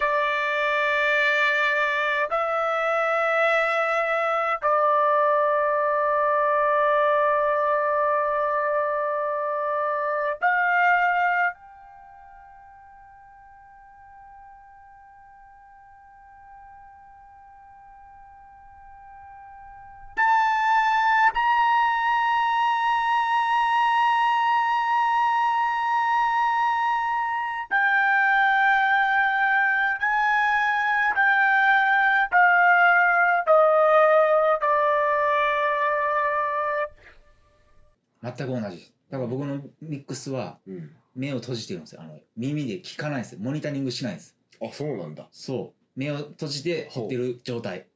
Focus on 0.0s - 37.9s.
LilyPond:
\new Staff \with { instrumentName = "trumpet" } { \time 4/4 \tempo 4 = 52 d''2 e''2 | d''1~ | d''4 f''4 g''2~ | g''1~ |
g''4. a''4 ais''4.~ | ais''1 | g''2 gis''4 g''4 | f''4 dis''4 d''2 | }